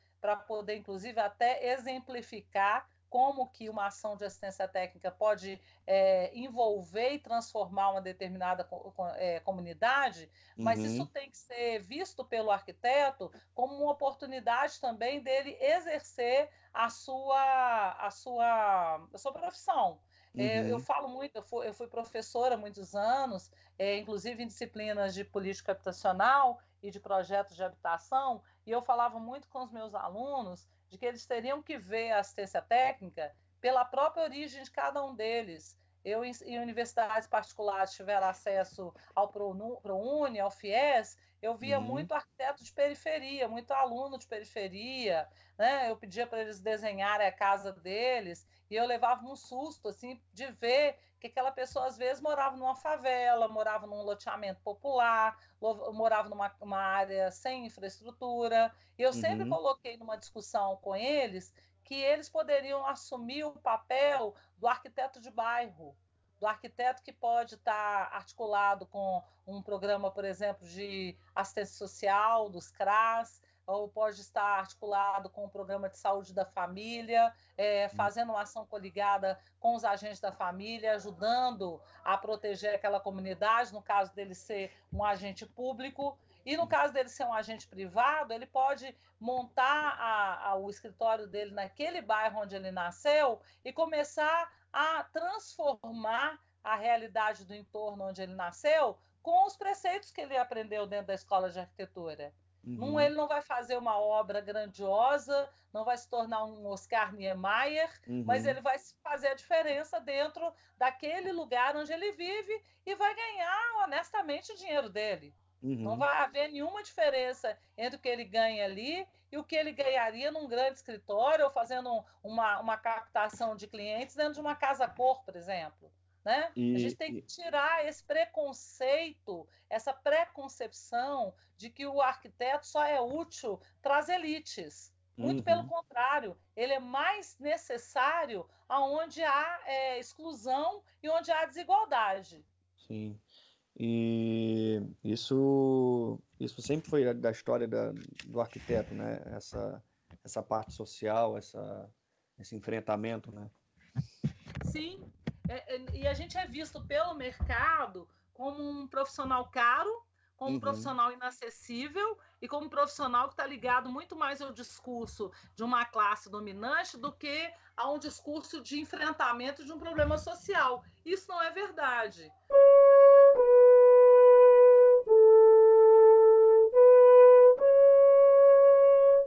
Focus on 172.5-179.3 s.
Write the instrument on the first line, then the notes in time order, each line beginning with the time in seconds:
horn
172.50 C#5
173.35 B4
175.07 A4
176.72 B4
177.58 C#5